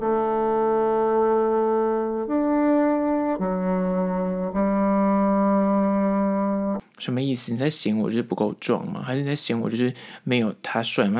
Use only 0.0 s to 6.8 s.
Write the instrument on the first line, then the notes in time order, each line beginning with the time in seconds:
bassoon
0.00 A3
2.26 D4
3.39 F#3
4.53 G3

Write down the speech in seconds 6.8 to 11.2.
什么意思？你在嫌我就是不够壮吗？还是你在嫌我就是没有他帅吗？